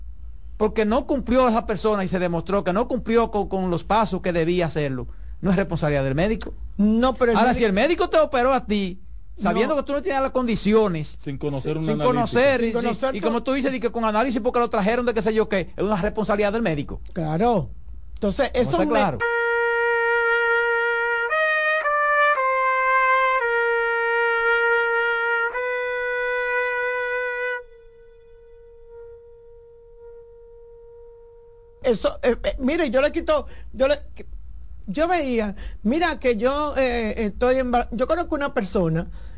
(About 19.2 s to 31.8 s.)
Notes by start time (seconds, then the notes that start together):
19.20 A#4
21.29 D#5
21.83 D5
22.36 C5
23.40 A#4
25.53 B4
27.62 A#4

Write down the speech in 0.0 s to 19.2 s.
porque no cumplió esa persona y se demostró que no cumplió con, con los pasos que debía hacerlo, no es responsabilidad del médico. No, pero Ahora, médico- si el médico te operó a ti, sabiendo No. que tú no tienes las condiciones, sin conocer una sin conocer, y, Sin conocer y como tú dices, y que con análisis porque lo trajeron de qué sé yo qué, es una responsabilidad del médico. Claro. Entonces, eso, me- claro.